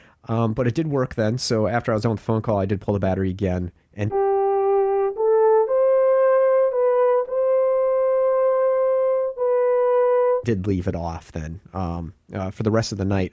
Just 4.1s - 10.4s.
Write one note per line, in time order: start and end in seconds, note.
4.10 5.15 G4
5.16 5.67 A4
5.67 6.72 C5
6.72 7.24 B4
7.27 9.36 C5
9.36 10.42 B4